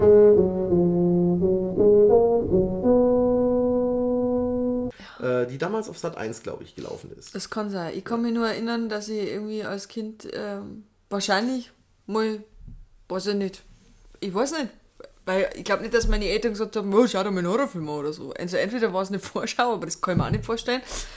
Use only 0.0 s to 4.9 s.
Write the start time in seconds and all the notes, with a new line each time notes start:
0.00 G#3
0.36 F#3
0.70 F3
1.40 F#3
1.78 G#3
2.09 A#3
2.51 F#3
2.82 B3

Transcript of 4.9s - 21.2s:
äh, die damals auf Sat 1, glaube ich, gelaufen ist. Das kann sein. Ich kann mich nur erinnern, dass ich irgendwie als Kind ähm, wahrscheinlich mal, weiß ich nicht, ich weiß nicht, weil ich glaube nicht, dass meine Eltern gesagt haben, oh, schau dir mal einen Horrorfilm an oder so. Also entweder war es eine Vorschau, aber das kann ich mir auch nicht vorstellen.